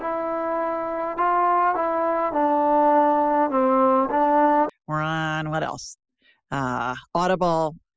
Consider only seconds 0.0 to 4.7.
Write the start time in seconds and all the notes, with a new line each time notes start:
0.00 E4
1.17 F4
1.74 E4
2.32 D4
3.50 C4
4.10 D4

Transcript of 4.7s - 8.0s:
We're on what else? Uh, Audible,